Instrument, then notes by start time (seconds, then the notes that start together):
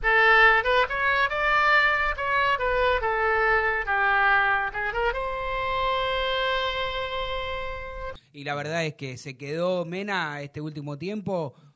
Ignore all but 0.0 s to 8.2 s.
oboe
0.02 A4
0.64 B4
0.89 C#5
1.29 D5
2.16 C#5
2.59 B4
3.01 A4
3.85 G4
4.73 G#4
4.93 A#4
5.13 C5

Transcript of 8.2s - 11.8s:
Y la verdad es que se quedó Mena este último tiempo,